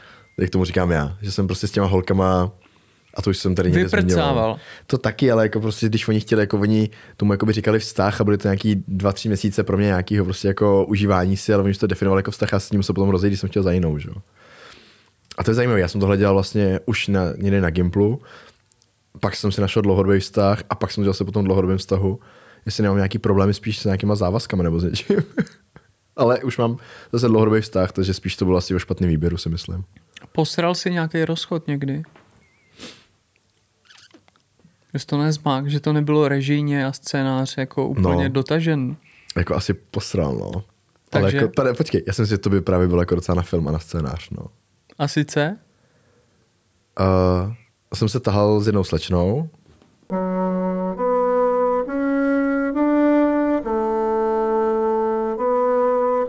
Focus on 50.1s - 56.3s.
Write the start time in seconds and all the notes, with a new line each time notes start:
50.10 F#3
50.96 B3
51.86 C#4
52.74 D4
53.64 A3
55.37 B3